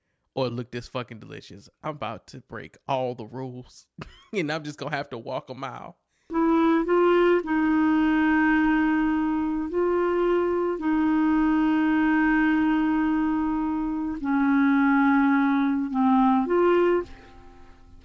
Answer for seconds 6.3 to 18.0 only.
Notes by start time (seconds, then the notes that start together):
6.30 E4
6.85 F4
7.43 D#4
9.69 F4
10.78 D#4
14.20 C#4
15.90 C4
16.46 F4